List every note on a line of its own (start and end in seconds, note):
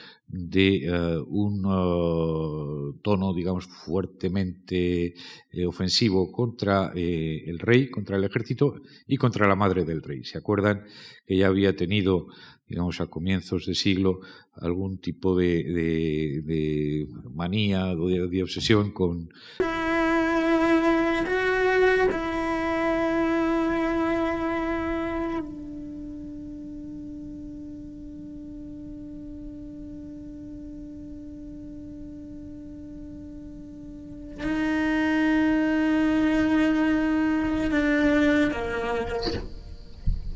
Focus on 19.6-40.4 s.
19.60 21.24 E4
21.26 22.08 F#4
22.11 25.39 E4
25.39 34.43 D4
34.43 37.70 D#4
37.70 38.51 D4
38.51 39.33 A#3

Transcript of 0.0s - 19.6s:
de eh, un tono, digamos, fuertemente ofensivo contra el rey, contra el ejército y contra la madre del rey. ¿Se acuerdan que ya había tenido, digamos, a comienzos de siglo algún tipo de, de, de manía, de, de obsesión con